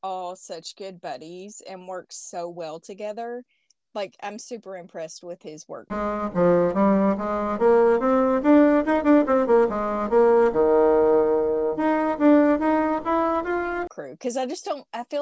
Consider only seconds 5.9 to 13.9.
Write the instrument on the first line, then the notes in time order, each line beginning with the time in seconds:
bassoon
5.90 G#3
6.34 F3
6.74 G3
7.17 G#3
7.58 A#3
7.99 C4
8.42 D4
8.85 D#4
9.03 D4
9.26 C4
9.46 A#3
9.69 G#3
10.09 A#3
10.52 D#3
11.76 D#4
12.18 D4
12.59 D#4
13.04 E4
13.44 F4